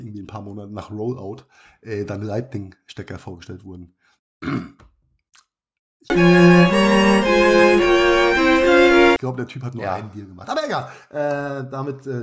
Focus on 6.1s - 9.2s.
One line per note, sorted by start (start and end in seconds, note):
6.10 6.69 F3
6.10 6.66 F4
6.10 6.71 G#5
6.16 7.20 C#5
6.69 7.23 G3
6.69 7.26 A#3
6.69 7.25 A#5
7.20 7.79 G#3
7.20 8.36 F4
7.20 7.76 C5
7.20 7.80 G#5
7.77 8.33 C#5
7.77 8.64 G5
7.84 8.35 A#3
8.35 8.63 C4
8.35 8.61 E4
8.35 8.90 C5
8.61 9.16 C#4
8.61 9.16 F4
8.61 9.16 F5
8.90 9.16 A#4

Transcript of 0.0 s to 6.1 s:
irgendwie ein paar Monate nach Rollout äh, dann Lightning-Stecker vorgestellt wurden. Ich